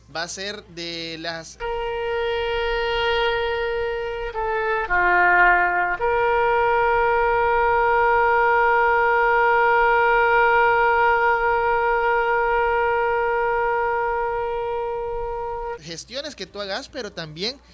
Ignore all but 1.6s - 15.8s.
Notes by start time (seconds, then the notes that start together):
1.60 A#4
4.34 A4
4.88 F4
5.99 A#4